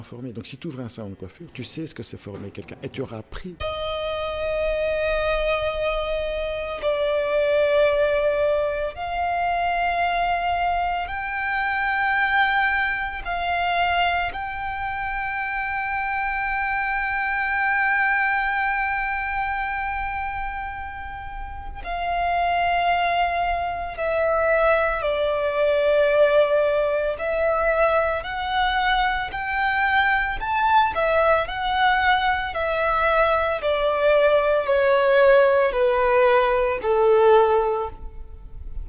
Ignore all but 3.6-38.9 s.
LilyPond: \new Staff \with { instrumentName = "violin" } { \time 4/4 \tempo 4 = 56 dis''2. d''4~ | d''4 f''2 g''4~ | g''4 f''4 g''2~ | g''1~ |
g''4 f''2 e''4 | d''2 e''4 fis''4 | g''4 a''8 e''8 fis''4 e''4 | d''4 cis''4 b'4 a'4 | }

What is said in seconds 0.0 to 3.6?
former. Donc, si tu ouvres un salon de coiffure, tu sais ce que c'est former quelqu'un et tu auras appris